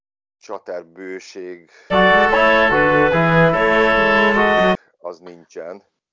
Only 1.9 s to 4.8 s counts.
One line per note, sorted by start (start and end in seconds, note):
1.90 2.11 F#3
1.90 2.32 F#4
1.90 3.11 A4
1.90 2.30 D5
2.12 2.29 G#3
2.29 2.70 A3
2.29 2.70 E4
2.29 2.72 C#5
2.70 3.11 D3
2.70 3.12 F#4
2.70 3.54 B4
3.11 3.54 E3
3.11 4.35 E4
3.11 3.51 G#4
3.51 3.95 A3
3.51 4.74 A4
3.51 4.35 C#5
3.95 4.57 G#3
4.35 4.75 F#4
4.35 4.75 D#5
4.59 4.75 F#3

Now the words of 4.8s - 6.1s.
az nincsen.